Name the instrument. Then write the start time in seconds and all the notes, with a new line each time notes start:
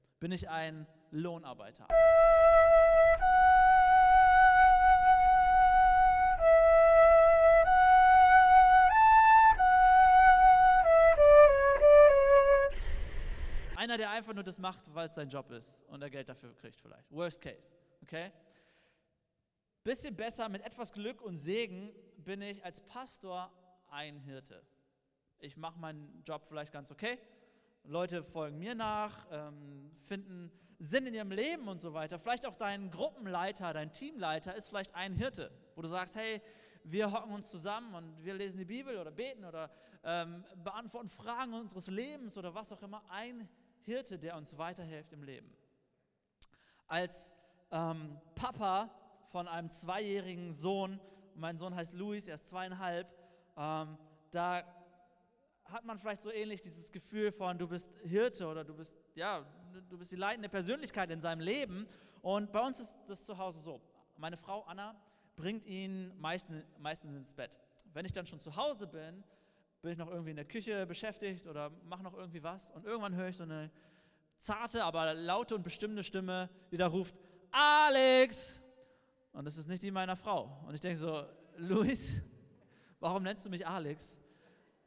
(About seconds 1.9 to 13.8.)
flute
1.90 E5
3.19 F#5
6.38 E5
7.64 F#5
8.89 A5
9.56 F#5
10.83 E5
11.16 D5
11.46 C#5
11.80 D5
12.08 C#5